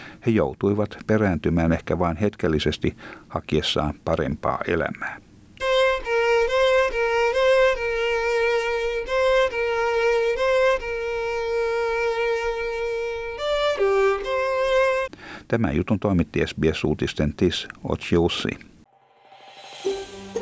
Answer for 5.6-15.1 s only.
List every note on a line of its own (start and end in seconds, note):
5.60 6.00 C5
6.04 6.47 A#4
6.47 6.90 C5
6.91 7.33 A#4
7.33 7.75 C5
7.75 9.04 A#4
9.06 9.49 C5
9.50 10.36 A#4
10.36 10.79 C5
10.79 13.38 A#4
13.38 13.78 D5
13.78 14.21 G4
14.24 15.08 C5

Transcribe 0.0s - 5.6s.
He joutuivat perääntymään ehkä vain hetkellisesti hakiessaan parempaa elämää.